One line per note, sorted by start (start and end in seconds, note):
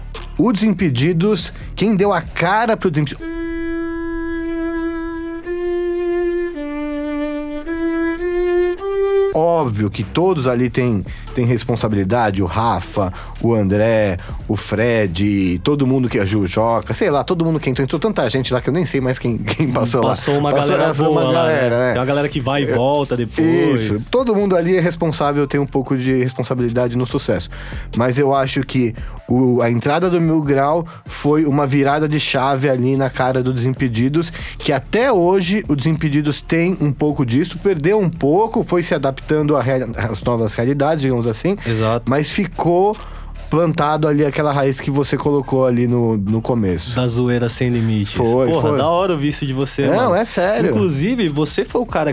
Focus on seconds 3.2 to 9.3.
3.20 5.42 E4
5.44 6.54 F4
6.54 7.65 D4
7.66 8.18 E4
8.18 8.74 F4
8.79 9.33 G4